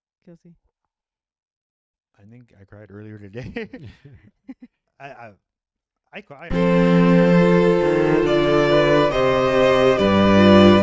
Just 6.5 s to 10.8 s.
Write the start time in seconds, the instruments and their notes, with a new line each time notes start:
6.50 cello F3, viola C4, violin A4 C5
7.36 viola F4
7.82 cello D#3
8.23 cello D3, violin D5
8.69 violin B4
9.10 cello C3, viola G4, violin C5 D#5
9.97 cello G2, violin B4 D5
10.37 viola F4